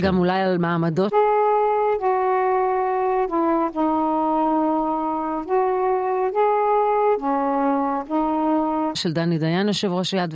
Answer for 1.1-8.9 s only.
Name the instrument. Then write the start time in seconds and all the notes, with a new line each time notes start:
saxophone
1.11 G#4
1.98 F#4
3.27 E4
3.71 D#4
5.45 F#4
6.31 G#4
7.17 C#4
8.06 D#4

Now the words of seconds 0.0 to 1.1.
גם אולי על מעמדו